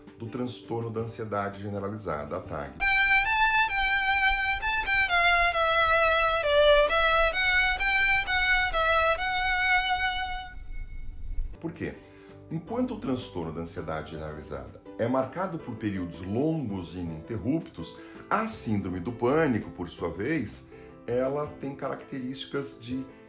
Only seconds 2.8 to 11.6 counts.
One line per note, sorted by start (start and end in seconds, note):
2.80 3.25 G5
3.25 3.68 A5
3.68 4.59 G5
4.61 4.84 A5
4.86 5.08 G5
5.08 5.53 F5
5.53 6.43 E5
6.43 6.88 D5
6.89 7.32 E5
7.32 7.78 F#5
7.79 8.24 G5
8.26 8.72 F#5
8.72 9.17 E5
9.17 10.54 F#5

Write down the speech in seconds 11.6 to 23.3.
Por quê? Enquanto o transtorno da ansiedade generalizada é marcado por períodos longos e ininterruptos, a síndrome do pânico, por sua vez, ela tem características de